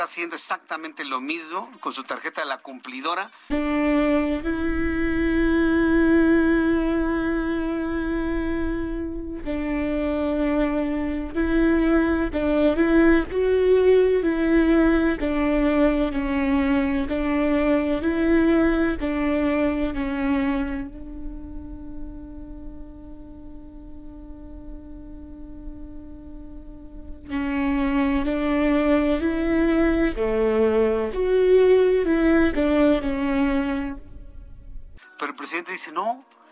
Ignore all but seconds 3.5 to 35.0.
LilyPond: \new Staff \with { instrumentName = "viola" } { \time 4/4 \tempo 4 = 63 d'4 e'2.~ | e'2~ e'16 d'4.~ d'16~ | d'16 e'4 d'8 e'8 fis'4 e'8.~ | e'16 d'4 cis'4 d'4 e'8.~ |
e'16 d'4 cis'4 d'4.~ d'16~ | d'1~ | d'4 cis'4 d'4 e'4 | a4 fis'4 e'8 d'8 cis'4 | }